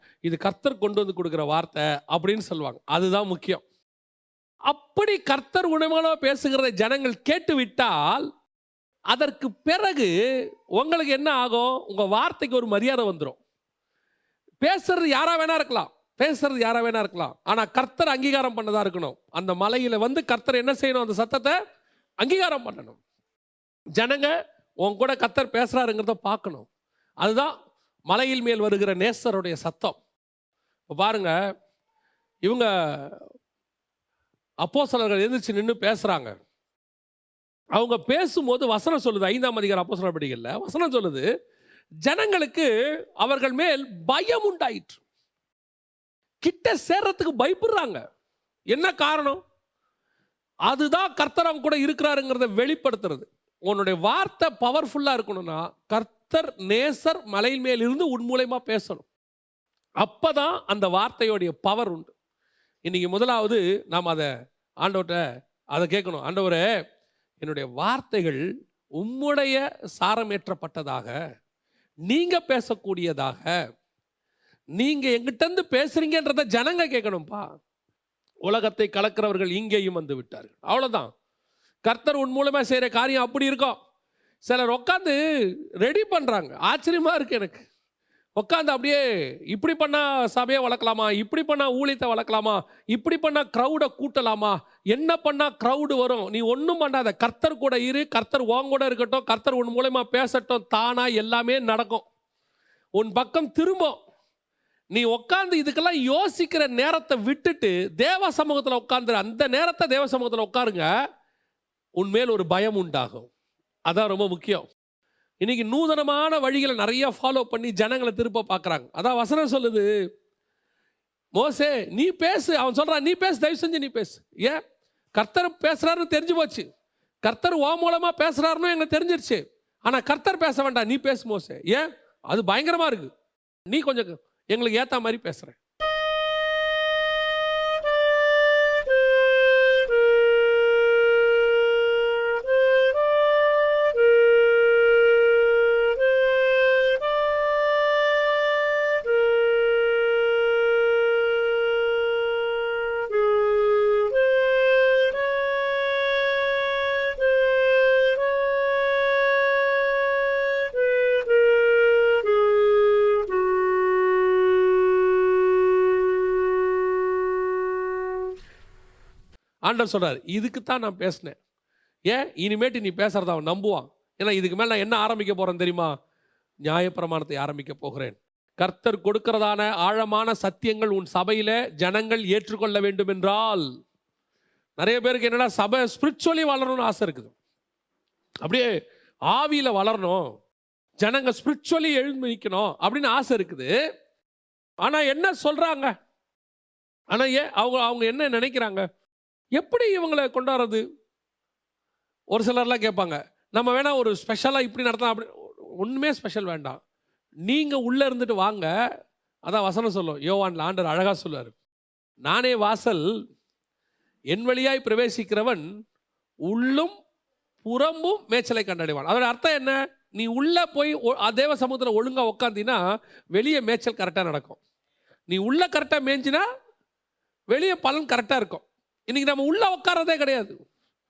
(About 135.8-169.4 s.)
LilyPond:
\new Staff \with { instrumentName = "clarinet" } { \time 4/4 \tempo 4 = 59 dis''2 d''4 c''4 | ais'2~ ais'8 c''8 d''4 | ais'2 c''4 d''4~ | d''4 ais'2.~ |
ais'4 gis'4 c''4 cis''4~ | cis''4 c''4 cis''2~ | cis''8 b'8 ais'4 gis'4 fis'4~ | fis'1 | }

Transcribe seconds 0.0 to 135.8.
இது கர்த்தர் கொண்டு வந்து கொடுக்குற வார்த்தை அப்படின்னு சொல்லுவாங்க. அதுதான் முக்கியம். அப்படி கர்த்தர் உணவுகளோ பேசுகிறத ஜனங்கள் கேட்டு விட்டால் அதற்கு பிறகு உங்களுக்கு என்ன ஆகும்? உங்கள் வார்த்தைக்கு ஒரு மரியாதை வந்துடும் பேசுறது யாராக வேணா இருக்கலாம். பேசுறது யாராக வேணா இருக்கலாம். ஆனால் கர்த்தர் அங்கீகாரம் பண்ணதாக இருக்கணும். அந்த மலையில் வந்து கர்த்தர் என்ன செய்யணும்? அந்த சத்தத்தை அங்கீகாரம் பண்ணணும். ஜனங்க உன் கூட கர்த்தர் பேசுறாருங்கிறத பார்க்கணும். அதுதான் மலையில் மேல் வருகிற நேசருடைய சத்தம். இப்போ பாருங்க இவங்க அப்போஸ்தலர்கள் எந்திரிச்சு நின்று பேசுகிறாங்க அவங்க பேசும்போது வசனம் சொல்லுது ஐந்தாம் அதிகார அப்போ படிக்கல வசனம் சொல்லுது ஜனங்களுக்கு அவர்கள் மேல் பயம் உண்டாயிற்று. கிட்ட சேர்றதுக்கு பயப்படுறாங்க. என்ன காரணம்? அதுதான் கர்த்தரம் கூட இருக்கிறாருங்கிறத வெளிப்படுத்துறது. உன்னுடைய வார்த்தை பவர்ஃபுல்லாக இருக்கணும்னா கர்த்தர் நேசர் மலையின் மேல் இருந்து உன் மூலயமா பேசணும். அப்போ தான் அந்த வார்த்தையோடைய பவர் உண்டு. இன்னைக்கு முதலாவது நாம் அதை ஆண்டவர்கிட்ட அதை கேட்கணும். ஆண்டவரே என்னுடைய வார்த்தைகள் உம்முடைய சாரமேற்றப்பட்டதாக நீங்கள் பேசக்கூடியதாக நீங்கள் எங்கிட்டேருந்து பேசுகிறீங்கன்றத ஜனங்கள் ஜனங்க கேட்கணும்ப்பா உலகத்தை கலக்கிறவர்கள் இங்கேயும் வந்து விட்டார்கள். அவ்வளோதான் கர்த்தர் உன் மூலமாக செய்கிற காரியம் அப்படி இருக்கும். சிலர் உட்காந்து ரெடி பண்ணுறாங்க ஆச்சரியமாக இருக்குது எனக்கு. உட்காந்து அப்படியே இப்படி பண்ணால் சபையை வளர்க்கலாமா? இப்படி பண்ணால் ஊழியத்தை வளர்க்கலாமா? இப்படி பண்ணால் க்ரௌடை கூட்டலாமா? என்ன பண்ணால் க்ரௌடு வரும்? நீ ஒன்றும் பண்ணாத. கர்த்தர் கூட இரு. கர்த்தர் உன் கூட இருக்கட்டும். கர்த்தர் உன் மூலயமா பேசட்டும். தானாக எல்லாமே நடக்கும். உன் பக்கம் திரும்பும். நீ உட்காந்து இதுக்கெல்லாம் யோசிக்கிற நேரத்தை விட்டுட்டு தேவ சமூகத்தில் உட்காந்துரு அந்த நேரத்தை தேவ சமூகத்தில் உட்காருங்க உன்மேல் ஒரு பயம் உண்டாகும். அதான் ரொம்ப முக்கியம். இன்னைக்கு நூதனமான வழிகளை நிறைய ஃபாலோ பண்ணி ஜனங்களை திருப்ப பார்க்குறாங்க. அதான் வசனம் சொல்லுது. மோசே நீ பேசு. அவன் சொல்கிறான் நீ பேசு தயவு செஞ்சு நீ பேசு. ஏன்? கர்த்தர் பேசுகிறாருன்னு தெரிஞ்சு போச்சு. கர்த்தர் ஓ மூலமாக பேசுகிறாருன்னு எங்களுக்கு தெரிஞ்சிருச்சு. ஆனால் கர்த்தர் பேச வேண்டாம். நீ பேசு மோசே. ஏன்? அது பயங்கரமாக இருக்குது நீ கொஞ்சம் எங்களுக்கு ஏற்ற மாதிரி பேசுகிறேன்